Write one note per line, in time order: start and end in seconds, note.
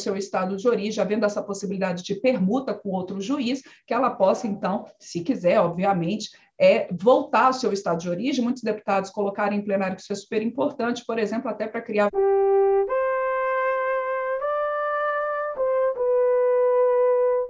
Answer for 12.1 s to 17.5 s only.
12.13 12.88 G4
12.88 14.40 C5
14.40 15.55 D5
15.56 15.95 C5
15.96 17.49 B4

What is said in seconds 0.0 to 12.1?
seu estado de origem, havendo essa possibilidade de permuta com outro juiz, que ela possa, então, se quiser, obviamente, é voltar ao seu estado de origem. Muitos deputados colocaram em plenário que isso é super importante, por exemplo, até para criar